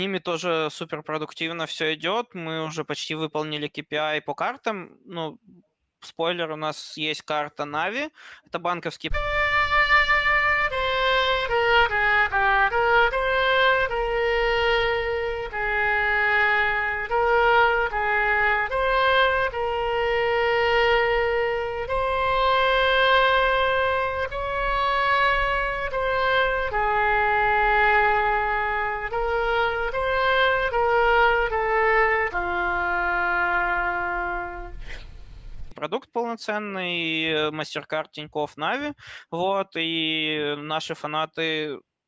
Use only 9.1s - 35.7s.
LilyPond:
\new Staff \with { instrumentName = "oboe" } { \time 4/4 \tempo 4 = 75 d''2 c''4 ais'8 gis'8 | g'8 ais'8 c''4 ais'2 | gis'2 ais'4 gis'4 | c''4 ais'2. |
c''2. cis''4~ | cis''4 c''4 gis'2~ | gis'4 ais'4 c''4 ais'4 | a'4 f'2. | }